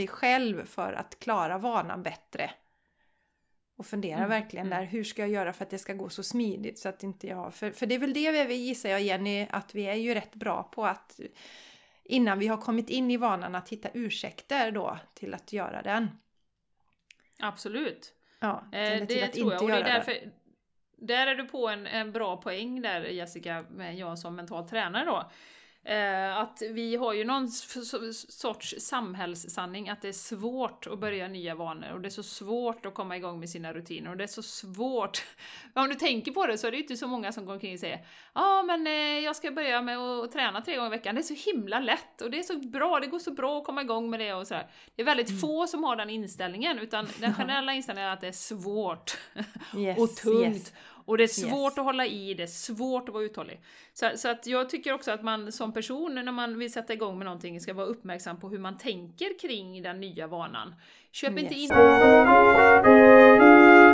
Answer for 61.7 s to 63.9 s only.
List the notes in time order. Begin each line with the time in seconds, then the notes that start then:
61.70 A#3 C#4 A#4 F#5
62.00 C4 D#4
62.25 C#4 F4 F5
62.31 G#4
62.54 F#4 A#4
62.83 C4 G#4 C5 D#5
63.38 D4 F4 F5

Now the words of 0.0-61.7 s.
dig själv för att klara vanan bättre. Och fundera Mm, verkligen mm. där, hur ska jag göra för att det ska gå så smidigt så att inte jag... För, för det är väl det vi gissar jag Jenny, att vi är ju rätt bra på att innan vi har kommit in i vanan att hitta ursäkter då till att göra den. Absolut. Ja, Eh, till det att tror jag. Och det är därför, där är du på en, en bra poäng där Jessica, med jag som mental tränare då. Eh, att vi har ju någon sorts samhällssanning att det är svårt att börja nya vanor och det är så svårt att komma igång med sina rutiner och det är så svårt. Om du tänker på det så är det ju inte så många som går omkring och säger Ja ah, men eh, jag ska börja med att träna tre gånger i veckan, det är så himla lätt och det är så bra, det går så bra att komma igång med det och sådär. Det är väldigt Mm. få som har den inställningen utan den generella inställningen är att det är svårt Yes, och tungt. yes. Och det är svårt Yes. att hålla i, det är svårt att vara uthållig. Så, så att jag tycker också att man som person när man vill sätta igång med någonting ska vara uppmärksam på hur man tänker kring den nya vanan. Köp inte Yes.